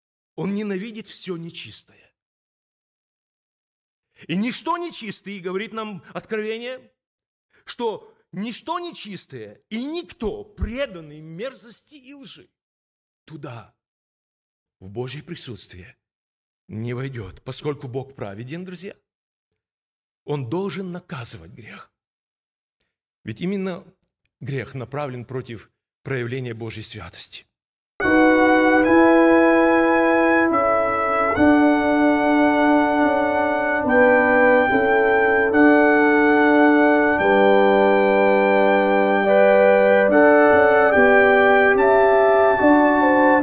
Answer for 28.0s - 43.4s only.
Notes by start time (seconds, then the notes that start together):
28.00 D#4 F#4 B4 F#5
28.84 E4 G#5
30.51 C#4 A4 E5
31.35 D4 F#5
33.02 C#4
33.84 B3 B4 G5
34.69 C#4 E4 A4
35.51 D4 F#5
37.18 G3 B4 G5
39.23 B4 D5
40.08 D4 A4 F#5
40.52 C#4
40.92 B3 G4 G5
41.75 C#4 E5 A5
42.57 D4 F#4 D5
43.01 C5